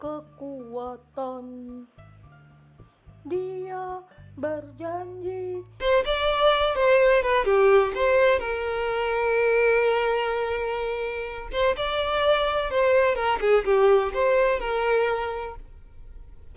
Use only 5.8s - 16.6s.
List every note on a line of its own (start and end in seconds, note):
5.80 6.04 C5
6.05 6.75 D5
6.75 7.22 C5
7.22 7.45 B4
7.45 7.92 G4
7.95 8.39 C5
8.39 11.49 A#4
11.52 11.75 C5
11.76 12.70 D5
12.70 13.15 C5
13.15 13.39 A#4
13.40 13.64 G#4
13.64 14.12 G4
14.13 14.59 C5
14.59 15.55 A#4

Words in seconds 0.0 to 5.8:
kekuatan. Dia berjanji